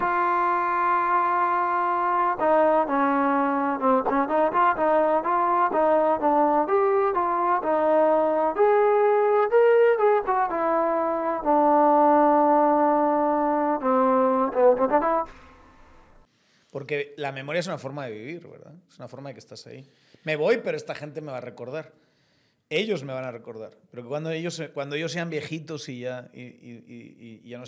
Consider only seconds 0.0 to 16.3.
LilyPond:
\new Staff \with { instrumentName = "trombone" } { \time 4/4 \tempo 4 = 126 f'1~ | f'4 dis'4 cis'2 | c'8 cis'8 dis'8 f'8 dis'4 f'4 | dis'4 d'4 g'4 f'4 |
dis'2 gis'2 | ais'4 gis'8 fis'8 e'2 | d'1~ | d'4 c'4. b8 c'16 d'16 e'8 | }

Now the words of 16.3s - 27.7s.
Porque la memoria es una forma de vivir, ¿verdad? Es una forma de que estás ahí. Me voy, pero esta gente me va a recordar. Ellos me van a recordar. Pero que cuando ellos, cuando ellos sean viejitos y ya, y, y- y- ya no